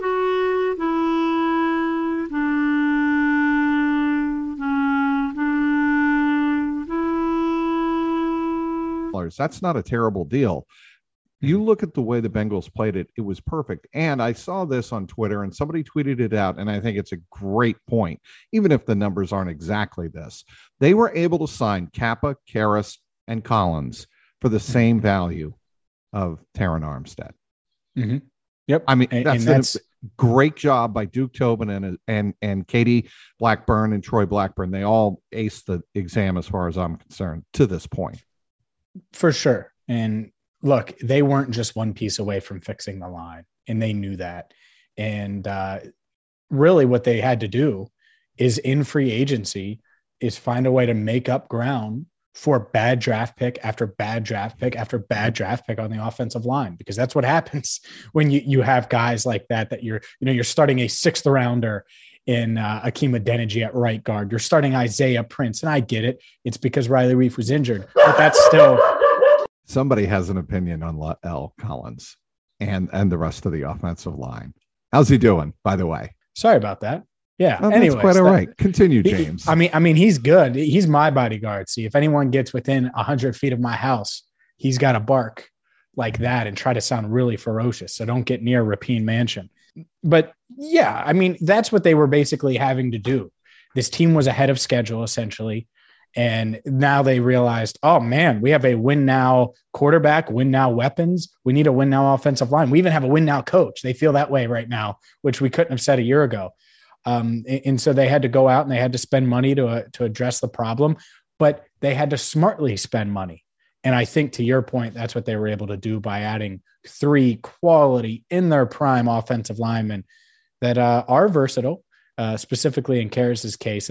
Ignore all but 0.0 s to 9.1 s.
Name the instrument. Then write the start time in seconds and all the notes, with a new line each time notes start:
clarinet
0.00 F#4
0.76 E4
2.29 D4
4.56 C#4
5.33 D4
6.86 E4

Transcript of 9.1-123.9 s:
That's not a terrible deal. You mm-hmm. look at the way the Bengals played it, it was perfect. And I saw this on Twitter and somebody tweeted it out. And I think it's a great point, even if the numbers aren't exactly this. They were able to sign Cappa, Karras, and Collins for the mm-hmm. same value of Terron Armstead. Mm-hmm. Yep. I mean, and, that's, and that's... great job by Duke Tobin and and and Katie Blackburn and Troy Blackburn. They all aced the exam as far as I'm concerned to this point. For sure. And look, they weren't just one piece away from fixing the line, and they knew that. And uh, really, what they had to do is in free agency is find a way to make up ground for bad draft pick after bad draft pick after bad draft pick on the offensive line because that's what happens when you you have guys like that that you're you know you're starting a sixth rounder in uh, Hakeem Adeniji at right guard. You're starting Isaiah Prince, and I get it. It's because Riley Reiff was injured, but that's still. Somebody has an opinion on La'el Collins and and the rest of the offensive line. How's he doing, by the way? Sorry about that. Yeah. Oh, well, anyways, quite all right. Continue, James. He, I mean, I mean, he's good. He's my bodyguard. See, if anyone gets within hundred feet of my house, he's got to bark like that and try to sound really ferocious. So don't get near Rapien Mansion. But yeah, I mean, that's what they were basically having to do. This team was ahead of schedule essentially. And now they realized, oh man, we have a win now quarterback, win now weapons. We need a win now offensive line. We even have a win now coach. They feel that way right now, which we couldn't have said a year ago. Um, and so they had to go out and they had to spend money to, uh, to address the problem, but they had to smartly spend money. And I think to your point, that's what they were able to do by adding three quality in their prime offensive linemen that uh, are versatile, uh, specifically in Karras's case.